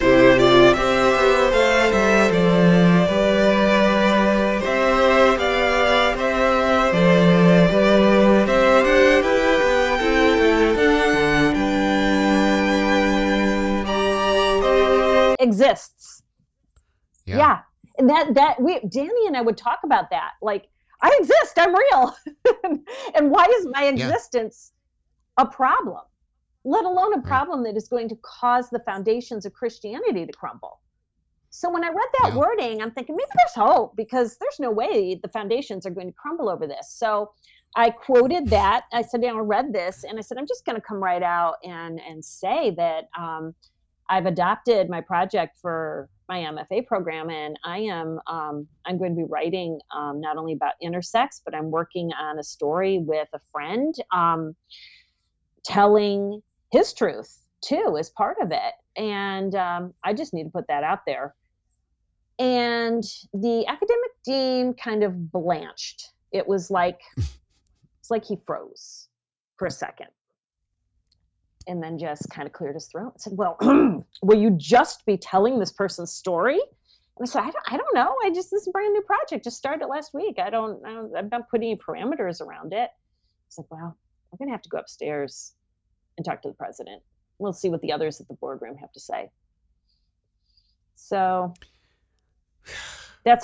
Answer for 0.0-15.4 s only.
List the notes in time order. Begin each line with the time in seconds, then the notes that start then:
0.00 C3 E4 G4 C5
0.37 F4 D5
0.73 C4 G4 C5 E5
1.15 B3
1.51 A3 A4 F5
1.92 G3 E5
2.30 F3 D5
3.07 G3 G4 B4
4.60 C5 E5
4.66 C4
5.36 B3 D5 F5
6.14 C4 C5 E5
6.92 F3 A4 D5
7.68 G3 G4 B4
8.46 C4 C5 E5
8.84 D4 F#5
9.22 E4 B4 G5
9.62 B3
9.97 C4 E4 A4
10.37 A3
10.75 D4 F#5
11.13 D3
11.54 G3 B4 G5
13.83 G4 D5 A#5
14.61 C4 C5 D#5